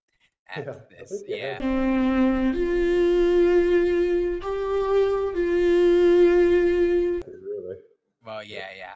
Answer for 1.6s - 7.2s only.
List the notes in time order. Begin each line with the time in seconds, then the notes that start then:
1.60 C4
2.53 F4
4.41 G4
5.34 F4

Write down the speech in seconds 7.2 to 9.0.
to, really. Well, yeah, yeah.